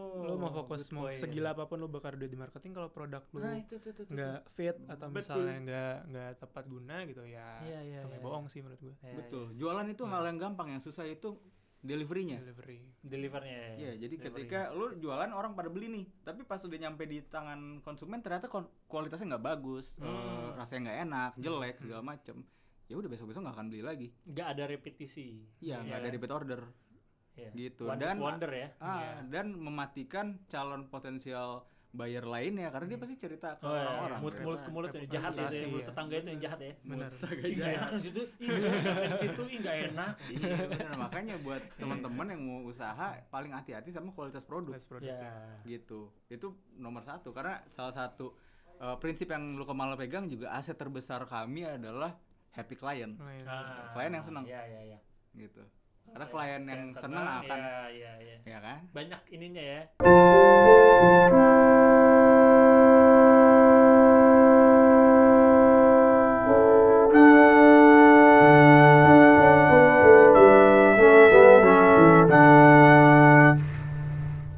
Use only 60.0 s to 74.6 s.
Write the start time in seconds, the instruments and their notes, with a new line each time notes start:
60.00 tuba F3, trombone F4, horn C5, trumpet A5
60.31 tuba G3
60.64 tuba A3
61.00 tuba F3
61.29 tuba C4, trombone E4, trumpet G5
66.46 tuba C#4, horn A4
67.10 trombone D4, tuba D4, trumpet F#5
68.40 tuba D3
69.03 tuba D4
69.36 tuba C#4
69.69 tuba B3, horn B4
70.02 tuba A3
70.34 tuba G3, trumpet E5
70.96 tuba A3, trombone C#4, horn A4
71.29 tuba G3, trombone B3
71.60 tuba F#3, trombone C#4
71.96 tuba E3
72.27 tuba D3, trombone D4, trumpet F#5